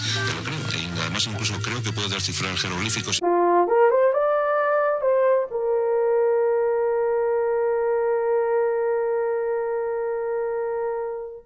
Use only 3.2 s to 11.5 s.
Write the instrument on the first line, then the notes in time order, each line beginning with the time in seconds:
horn
3.21 F4
3.67 A#4
3.90 C5
4.13 D5
5.01 C5
5.50 A#4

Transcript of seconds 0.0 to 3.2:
te lo creo. Y además incluso creo que puedo descifrar jeroglíficos